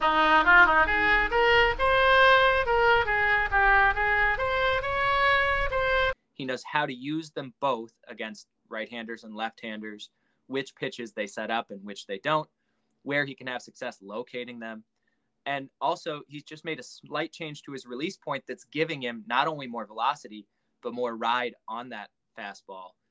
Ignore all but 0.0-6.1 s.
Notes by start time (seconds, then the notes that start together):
0.00 D#4
0.44 F4
0.65 D#4
0.86 G#4
1.30 A#4
1.78 C5
2.66 A#4
3.05 G#4
3.51 G4
3.94 G#4
4.38 C5
4.82 C#5
5.71 C5